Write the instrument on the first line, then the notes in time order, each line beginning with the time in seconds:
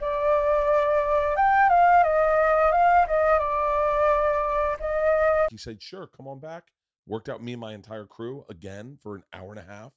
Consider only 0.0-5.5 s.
flute
0.00 D5
1.36 G5
1.69 F5
2.03 D#5
2.71 F5
3.07 D#5
3.39 D5
4.79 D#5